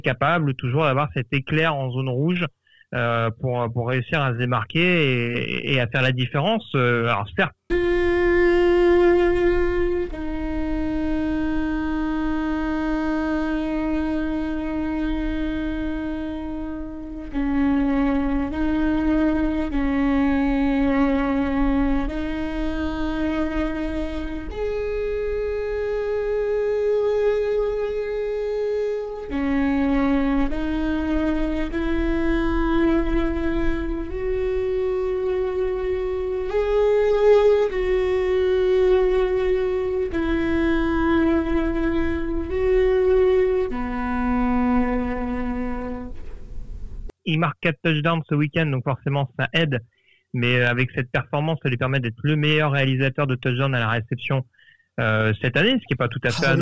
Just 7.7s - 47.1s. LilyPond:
\new Staff \with { instrumentName = "viola" } { \time 4/4 \tempo 4 = 50 f'2 dis'2~ | dis'1 | cis'4 dis'4 cis'2 | dis'2 gis'2~ |
gis'2 cis'4 dis'4 | e'2 fis'2 | gis'4 fis'2 e'4~ | e'4 fis'4 b2 | }